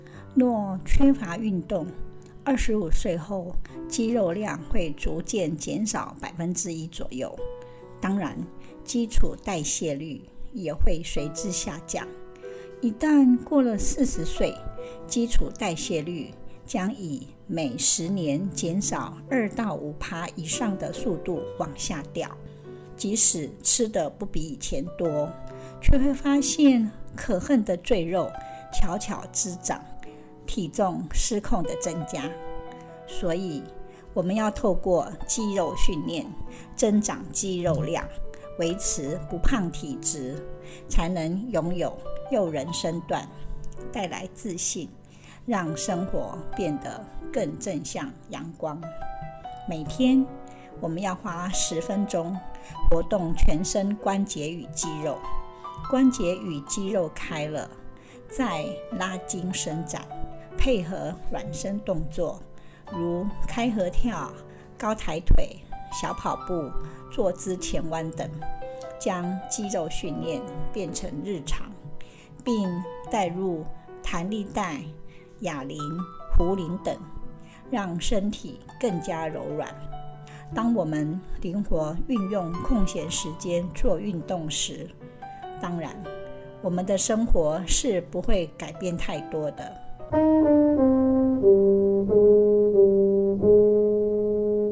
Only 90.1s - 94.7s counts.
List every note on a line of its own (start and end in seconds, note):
90.12 90.43 D#4
90.43 90.76 D4
90.76 91.41 C4
91.41 92.07 G3
92.08 92.73 G#3
92.73 93.39 G3
93.41 94.72 G#3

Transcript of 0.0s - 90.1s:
若缺乏运动，二十五岁后肌肉量会逐渐减少百分之一左右。当然，基础代谢率也会随之下降。一旦过了四十岁，基础代谢率将以每十年减少二到五趴以上的速度往下掉。即使吃的不比以前多，却会发现可恨的赘肉悄悄滋长，体重失控的增加。所以，我们要透过肌肉训练增长肌肉量，维持不胖体质，才能拥有诱人身段，带来自信，让生活变得更正向阳光。每天我们要花十分钟活动全身关节与肌肉，关节与肌肉开了，再拉筋伸展，配合软身动作。如开合跳、高抬腿、小跑步、坐姿前弯等，将肌肉训练变成日常，并带入弹力带、哑铃、壶铃等，让身体更加柔软。当我们灵活运用空闲时间做运动时，当然，我们的生活是不会改变太多的，